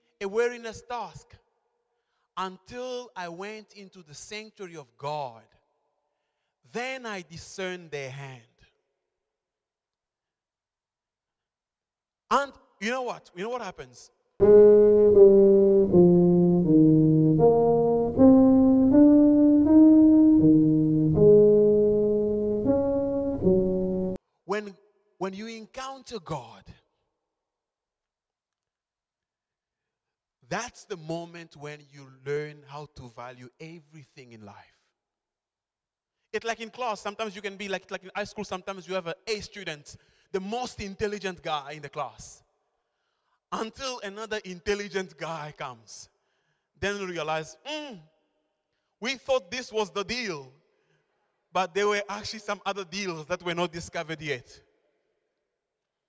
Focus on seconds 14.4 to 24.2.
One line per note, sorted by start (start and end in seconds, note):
14.40 15.13 G#3
15.13 15.88 G3
15.92 16.64 F3
16.64 17.38 D#3
17.38 18.13 A#3
18.17 18.91 C4
18.91 19.65 D4
19.65 20.39 D#4
20.39 21.14 D#3
21.15 22.64 G#3
22.64 23.39 C#4
23.43 24.16 F#3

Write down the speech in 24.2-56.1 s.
When, when you encounter God, that's the moment when you learn how to value everything in life. It's like in class, sometimes you can be like, like in high school, sometimes you have an A student, the most intelligent guy in the class. Until another intelligent guy comes. Then you realize, mm, we thought this was the deal but there were actually some other deals that were not discovered yet.